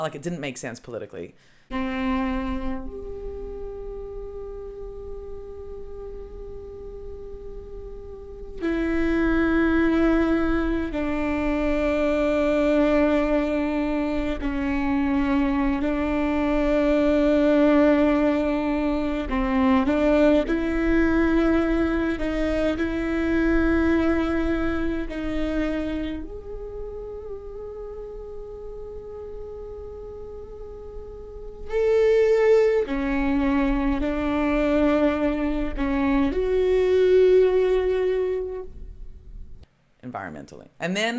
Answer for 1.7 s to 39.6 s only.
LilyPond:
\new Staff \with { instrumentName = "viola" } { \time 4/4 \tempo 4 = 52 c'4 g'2.~ | g'2 e'2 | d'2. cis'4~ | cis'16 d'2. c'8 d'16~ |
d'16 e'4. dis'8 e'4.~ e'16~ | e'16 dis'4 gis'2~ gis'8.~ | gis'2 a'4 cis'4 | d'4. cis'8 fis'2 | }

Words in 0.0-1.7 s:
Like it didn't make sense politically,